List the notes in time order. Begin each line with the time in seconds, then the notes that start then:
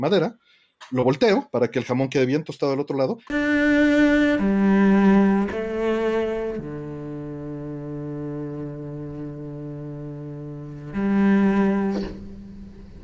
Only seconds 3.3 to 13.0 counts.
3.30 D4
4.39 G3
5.51 A3
6.58 D3
10.93 G3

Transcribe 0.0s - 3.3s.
madera, lo volteo para que el jamón quede bien tostado del otro lado,